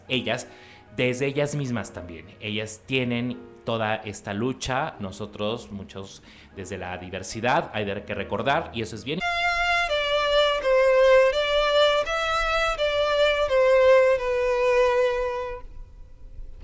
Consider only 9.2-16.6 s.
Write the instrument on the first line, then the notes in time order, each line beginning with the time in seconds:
violin
9.20 F5
9.89 D5
10.62 C5
11.32 D5
12.05 E5
12.77 D5
13.48 C5
14.18 B4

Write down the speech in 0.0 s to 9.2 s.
ellas, desde ellas mismas también. Ellas tienen toda esta lucha, nosotros muchos desde la diversidad, hay que recordar, y eso es bien